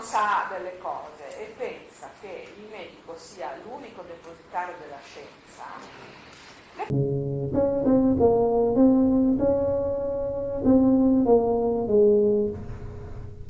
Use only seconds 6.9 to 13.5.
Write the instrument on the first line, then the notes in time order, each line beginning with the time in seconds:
tuba
6.90 C#3
7.53 C#4
7.85 C4
8.19 A#3
8.75 C4
9.38 C#4
10.64 C4
11.25 A#3
11.87 G#3